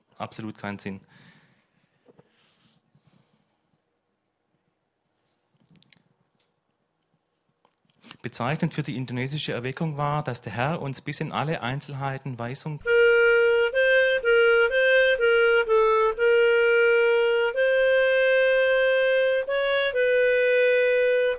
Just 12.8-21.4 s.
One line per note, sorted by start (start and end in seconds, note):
12.85 13.73 A#4
13.73 14.20 C5
14.23 14.70 A#4
14.70 15.17 C5
15.18 15.66 A#4
15.66 16.14 A4
16.17 17.54 A#4
17.54 19.44 C5
19.47 19.93 C#5
19.93 21.36 B4